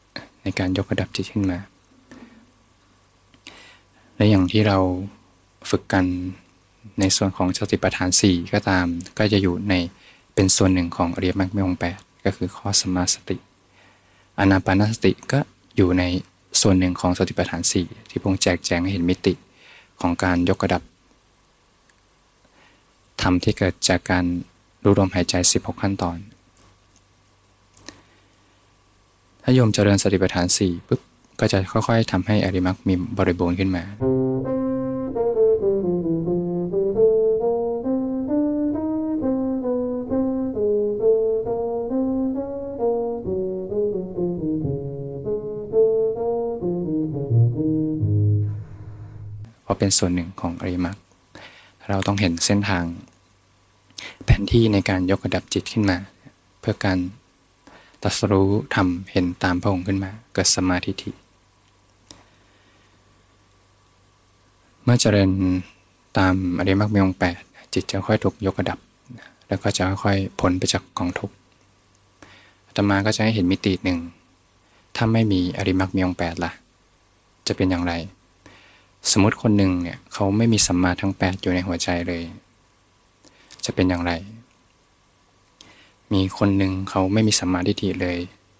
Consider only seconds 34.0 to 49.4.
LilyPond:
\new Staff \with { instrumentName = "tuba" } { \time 4/4 \tempo 4 = 133 c4 c'4. ais8 a8 g8 | f8 e8 f4 g8 a4 ais8~ | ais8 c'4 d'4 dis'4 c'8~ | c'8 b4 c'4 gis4 a8~ |
a8 ais4 c'4 cis'4 ais8~ | ais8 fis4 gis8 fis8 f8 dis8 cis8~ | cis4 gis4 a4 ais4 | f8 dis8 cis8 ais,8 dis4 gis,4 | }